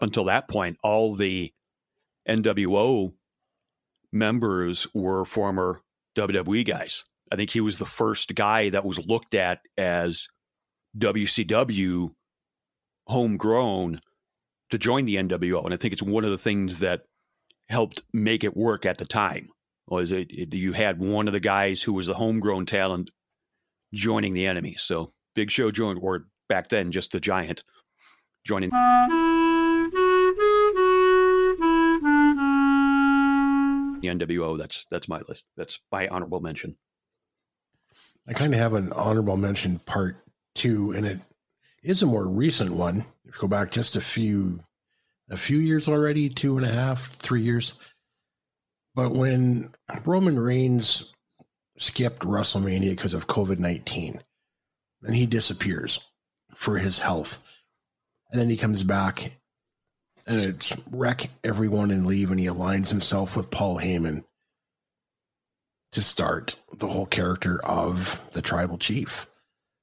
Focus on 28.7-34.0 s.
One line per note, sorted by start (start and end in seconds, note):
28.71 29.07 B3
29.07 29.89 E4
29.92 30.33 F#4
30.36 30.72 G#4
30.72 31.54 F#4
31.58 31.99 E4
32.00 32.33 D4
32.33 33.97 C#4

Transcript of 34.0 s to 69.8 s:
the NWO. That's that's my list. That's my honorable mention. I kind of have an honorable mention part two, and it is a more recent one. If you go back just a few a few years already, two and a half, three years. But when Roman Reigns skipped WrestleMania because of COVID 19, and he disappears for his health. And then he comes back and it's wreck everyone and leave, and he aligns himself with Paul Heyman to start the whole character of the tribal chief.